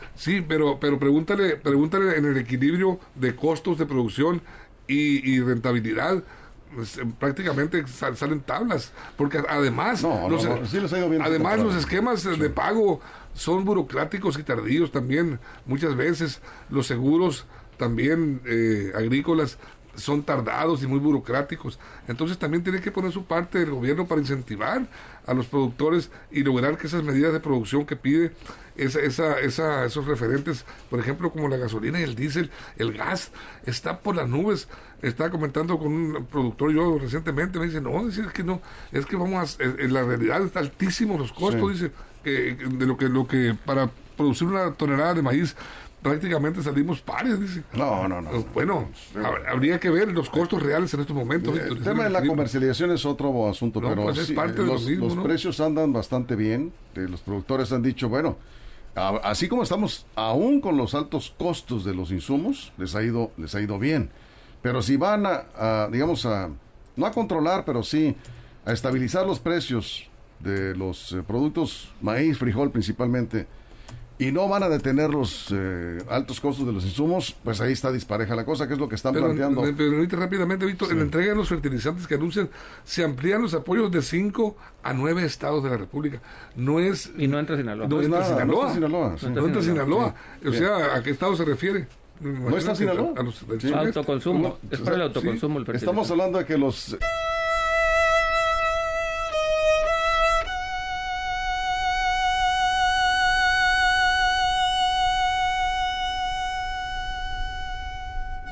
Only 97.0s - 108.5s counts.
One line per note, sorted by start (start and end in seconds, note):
97.01 99.31 E5
99.31 99.86 D#5
99.86 100.44 E5
100.45 108.51 F#5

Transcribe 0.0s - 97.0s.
Sí, pero, pero pregúntale, pregúntale en el equilibrio de costos de producción y, y rentabilidad. pues, eh, prácticamente sal- salen tablas, porque además, No, los, no, sí bien además los esquemas eh, de pago son burocráticos y tardíos también. Muchas veces los seguros también eh, agrícolas son tardados y muy burocráticos. Entonces también tiene que poner su parte el gobierno para incentivar a los productores y lograr que esas medidas de producción que pide esa, esa, esa, esos referentes, por ejemplo, como la gasolina y el diésel, el gas, está por las nubes. Estaba comentando con un productor yo recientemente, me dice, no, dice, es que no, es que vamos a, en en la realidad está altísimos los costos, Sí. dice, que de lo que, lo que para producir una tonelada de maíz prácticamente salimos pares, dice. No, no, no. Bueno, hab- habría que ver los costos reales en estos momentos. El tema de la comercialización es otro asunto, No, pero pues es parte de lo los, mismo, los ¿no? precios andan bastante bien. eh, los productores han dicho, bueno, así como estamos, aún con los altos costos de los insumos, les ha ido, les ha ido bien. Pero si van a, a, digamos, a, no a controlar, pero sí a estabilizar los precios de los eh, productos, maíz, frijol principalmente, y no van a detener los eh, altos costos de los insumos, pues ahí está dispareja la cosa, que es lo que están Pero, planteando. me permite rápidamente, Víctor, en la entrega de los fertilizantes que anuncian, se amplían los apoyos de 5 a 9 estados de la República. No es... Y no entra Sinaloa. No, No entra nada, no Sinaloa. está Sinaloa, sí. No entra Sinaloa. Sí. O sea, ¿a qué estado se refiere? Imagino está Sinaloa? A los del Sí. Autoconsumo. Es para el autoconsumo el fertilizante. Estamos hablando de que los...